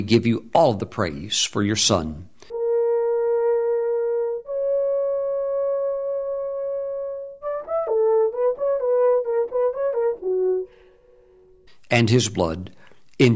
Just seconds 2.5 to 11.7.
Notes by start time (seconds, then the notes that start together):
2.50 A#4
4.45 C#5
7.41 D5
7.67 E5
7.87 A4
8.32 B4
8.57 C#5
8.79 B4
9.25 A#4
9.51 B4
9.73 C#5
9.93 A#4
10.22 F#4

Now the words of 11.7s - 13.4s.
and his blood. In